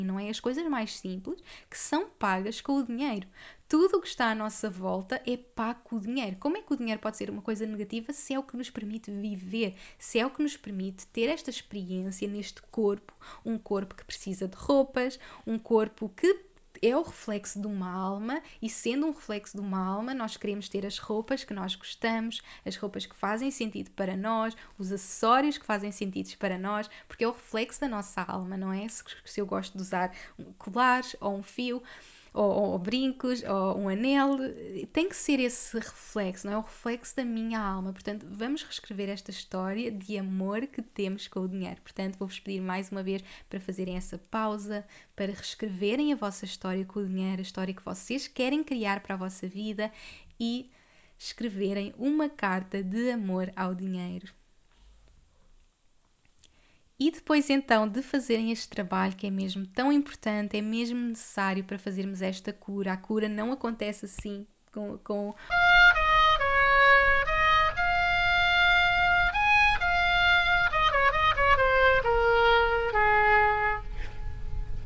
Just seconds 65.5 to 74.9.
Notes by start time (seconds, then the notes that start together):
65.50 F5
65.94 D#5
66.39 C#5
67.26 D#5
67.76 F5
69.33 G#5
69.80 F5
70.71 D#5
70.91 C#5
71.11 D#5
71.36 C#5
71.57 C5
72.04 A#4
72.93 G#4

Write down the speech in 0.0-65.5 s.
não é? As coisas mais simples que são pagas com o dinheiro. Tudo o que está à nossa volta é pago com o dinheiro. Como é que o dinheiro pode ser uma coisa negativa se é o que nos permite viver, se é o que nos permite ter esta experiência neste corpo, um corpo que precisa de roupas, um corpo que é o reflexo de uma alma e sendo um reflexo de uma alma, nós queremos ter as roupas que nós gostamos, as roupas que fazem sentido para nós, os acessórios que fazem sentido para nós, porque é o reflexo da nossa alma, não é? Se, se eu gosto de usar colares ou um fio, ou, ou, brincos, ou um anel, tem que ser esse reflexo, não é? O reflexo da minha alma. Portanto, vamos reescrever esta história de amor que temos com o dinheiro. Portanto, vou-vos pedir mais uma vez para fazerem essa pausa, para reescreverem a vossa história com o dinheiro, a história que vocês querem criar para a vossa vida e escreverem uma carta de amor ao dinheiro. E depois então de fazerem este trabalho que é mesmo tão importante, é mesmo necessário para fazermos esta cura. A cura não acontece assim com, com,